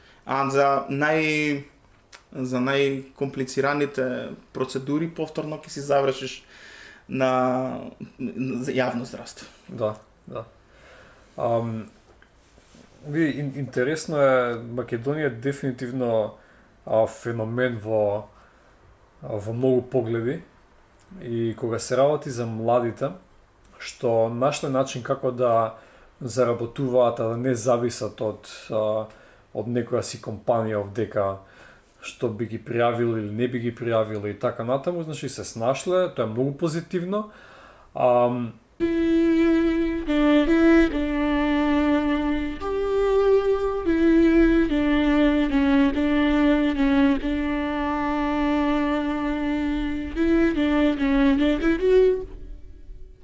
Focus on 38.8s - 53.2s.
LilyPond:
\new Staff \with { instrumentName = "viola" } { \time 4/4 \tempo 4 = 143 e'2. d'4 | e'4 d'2.~ | d'4 g'2. | e'2 d'2 |
cis'4 d'2 cis'4 | d'1~ | d'2. e'4 | d'4 cis'4 d'8 e'8 fis'4 | }